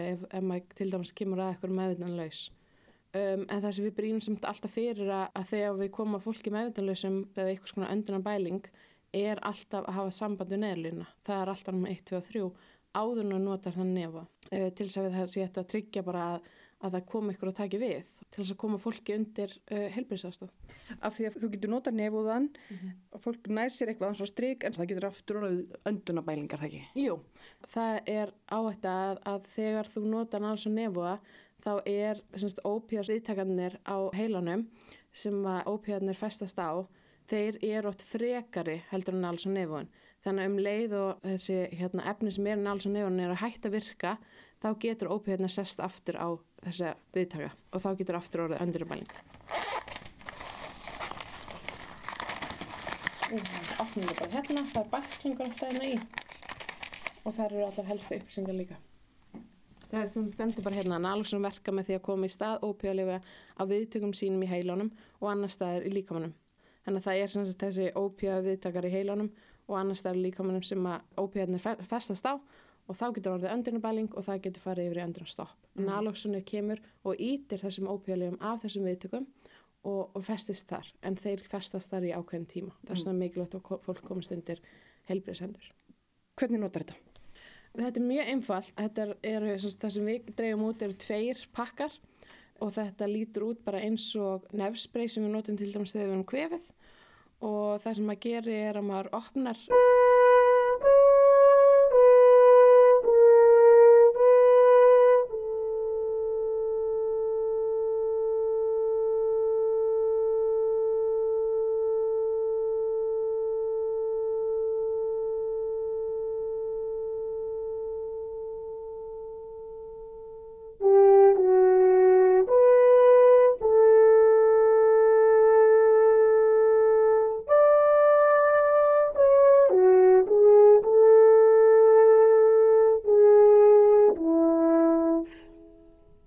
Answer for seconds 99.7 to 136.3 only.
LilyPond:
\new Staff \with { instrumentName = "horn" } { \time 4/4 \tempo 4 = 54 b'4 cis''4 b'4 ais'4 | b'4 a'2.~ | a'1~ | a'1~ |
a'2. g'8 fis'8~ | fis'8 b'4 a'2~ a'8~ | a'4 d''4. cis''8 fis'8 gis'8 | a'2 gis'4 e'4 | }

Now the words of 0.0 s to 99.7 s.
ef, ef maður til dæmis kemur að eitthvað meðvitanlaus. Um, en það sem við brýnum samt alltaf fyrir að, að þegar við komum að fólki meðvitanlausum eða eitthvað svona öndunar bæling er alltaf að hafa samband við neðluna. Það er alltaf um 1, 2 og 3 áður en að nota þann nefa uh, til þess að það sé að tryggja bara að, að það komi ykkur að taki við til þess að koma fólki undir uh, helbriðsastof. Af því að þú getur nota nefúðan mm -hmm. og fólk næsir eitthvað ansvar stryk en það getur aftur öndunabælingar, það ekki? Jú, það er áhætt að, að þegar þú nota náttúrulega nefúða þá er ópíðars viðtakarnir á heilanum sem að ópíðarnir festast á þeir eru átt frekari heldur en alls á nefun. Þannig að um leið og þessi hérna, efni sem er en alls á nefun er að hætta virka, þá getur ópíðarna sest aftur á þessi viðtaka og þá getur aftur orðið öndurumæling. Opnum við bara hérna, það er bakklingur alltaf hérna í og það eru allar helstu upplýsingar líka. Það er sem stendur bara hérna að nálsum verka með því að koma í stað ópíðarlega á viðtökum sínum í heilunum og annar staðir í líkamannum. Þannig að það er sagt, þessi ópíða viðtakar í heilanum og annars það er líkamannum sem að ópíðarnir festast á og þá getur orðið öndunabæling og það getur farið yfir í öndunarstopp. Mm. Nalóksunni kemur og ítir þessum ópíðarlegum af þessum viðtökum og, og festist þar en þeir festast þar í ákveðin tíma. Það er mm. svona mikilvægt að fólk komast undir helbriðsendur. Hvernig notar þetta? Þetta er mjög einfalt. Þetta er, er, það sem við dreyjum út eru tveir pakkar og þetta lítur út bara eins og nefnsprey sem við notum til dæmis þegar við erum kvefið og það sem maður gerir er að maður opnar